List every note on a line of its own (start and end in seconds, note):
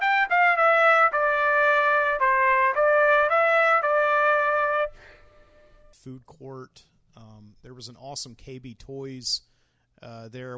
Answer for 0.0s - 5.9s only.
0.00 0.27 G5
0.30 0.56 F5
0.56 1.11 E5
1.12 2.19 D5
2.19 2.74 C5
2.75 3.29 D5
3.29 3.82 E5
3.82 4.91 D5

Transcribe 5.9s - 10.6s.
food court. Um, there was an awesome KB Toys uh, there